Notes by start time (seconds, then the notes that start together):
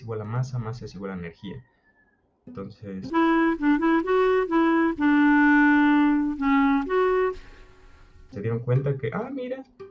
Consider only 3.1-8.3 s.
3.10 E4
3.58 D4
3.78 E4
4.03 F#4
4.47 E4
4.97 D4
6.37 C#4
6.85 F#4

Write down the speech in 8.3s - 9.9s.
se dieron cuenta que, ah, mira,